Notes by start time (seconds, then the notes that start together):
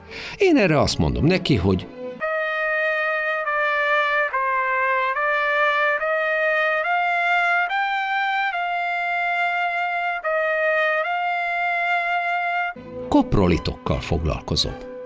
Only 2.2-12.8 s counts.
2.20 D#5
3.45 D5
4.32 C5
5.14 D5
5.99 D#5
6.83 F5
7.69 G5
8.52 F5
10.23 D#5
11.03 F5